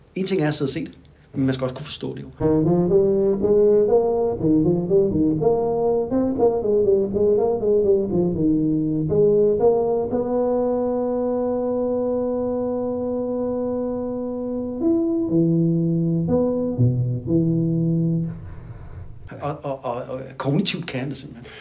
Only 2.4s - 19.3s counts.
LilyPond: \new Staff \with { instrumentName = "tuba" } { \time 4/4 \tempo 4 = 121 dis8 f8 g4 gis4 ais4 | dis8 f8 g8 dis8 ais4. c'8 | ais8 gis8 g8 gis8 ais8 gis8 g8 f8 | dis4. gis4 ais4 b8~ |
b1~ | b1~ | b4 e'4 e2 | b4 b,4 e2 | }